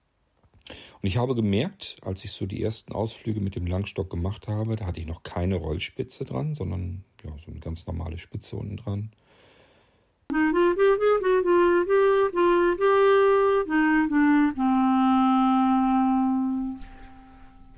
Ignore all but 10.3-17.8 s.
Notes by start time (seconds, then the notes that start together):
10.30 D#4
10.52 F4
10.76 G4
10.97 G#4
11.20 F#4
11.42 F4
11.86 G4
12.32 F4
12.77 G4
13.66 D#4
14.08 D4
14.55 C4